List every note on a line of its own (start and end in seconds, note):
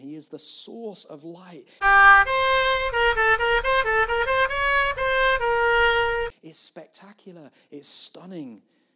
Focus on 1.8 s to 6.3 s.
1.81 2.25 G4
2.25 2.92 C5
2.92 3.15 A#4
3.15 3.38 A4
3.38 3.61 A#4
3.63 3.84 C5
3.84 4.06 A4
4.07 4.25 A#4
4.25 4.48 C5
4.48 4.94 C#5
4.96 5.39 C5
5.39 6.30 A#4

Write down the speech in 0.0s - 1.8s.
He is the source of light.